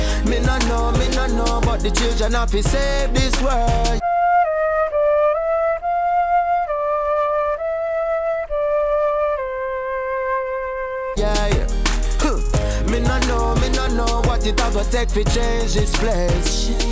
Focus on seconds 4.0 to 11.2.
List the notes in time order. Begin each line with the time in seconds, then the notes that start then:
4.00 F5
4.44 D#5
4.91 D5
5.34 E5
5.81 F5
6.67 D5
7.57 E5
8.49 D5
9.36 C5